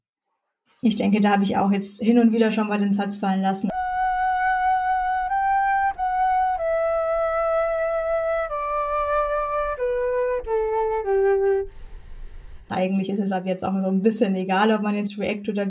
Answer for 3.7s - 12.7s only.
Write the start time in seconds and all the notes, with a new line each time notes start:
3.70 F#5
5.28 G5
5.96 F#5
6.57 E5
8.49 D5
9.77 B4
10.45 A4
11.03 G4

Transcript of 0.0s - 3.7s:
Ich denke, da habe ich auch jetzt hin und wieder schon mal den Satz fallen lassen.